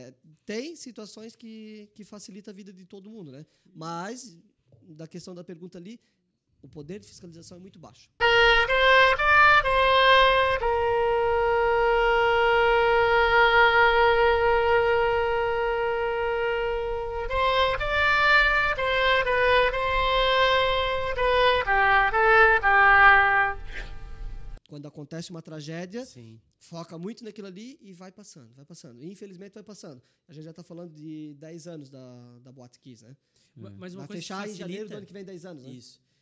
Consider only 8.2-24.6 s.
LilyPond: \new Staff \with { instrumentName = "oboe" } { \time 4/4 \tempo 4 = 125 ais'4 c''4 d''4 c''4~ | c''4 ais'2.~ | ais'1~ | ais'1~ |
ais'2. c''4 | d''2 c''4 b'4 | c''2. b'4 | g'4 a'4 g'2 | }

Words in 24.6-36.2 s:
Quando acontece uma tragédia, Sim. foca muito naquilo ali e vai passando, vai passando. E, infelizmente vai passando. A gente já está falando de 10 anos da, da Boate Kiss, né? Ma- Mas uma vai coisa fechar que em janeiro do facilita- ano que vem 10 anos, né? Isso.